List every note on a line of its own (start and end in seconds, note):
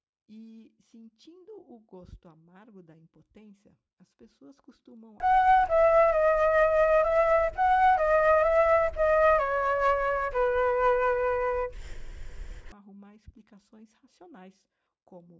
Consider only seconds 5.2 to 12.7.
5.20 5.67 F#5
5.68 6.12 E5
6.12 7.03 D#5
7.03 7.50 E5
7.55 7.97 F#5
7.97 8.43 D#5
8.43 8.89 E5
8.96 9.38 D#5
9.38 10.31 C#5
10.32 11.72 B4